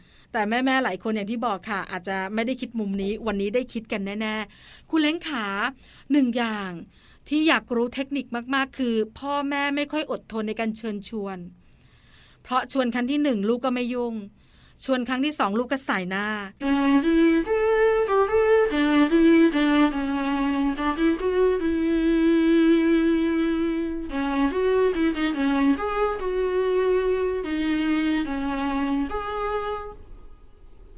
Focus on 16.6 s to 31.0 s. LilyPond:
\new Staff \with { instrumentName = "viola" } { \time 4/4 \tempo 4 = 144 cis'4 e'4 a'4. g'8 | a'4 d'4 e'4 d'4 | cis'2 d'8 e'8 fis'4 | e'1~ |
e'2 cis'4 fis'4 | e'8 dis'8 cis'4 gis'4 fis'4~ | fis'2 dis'2 | cis'2 gis'2 | }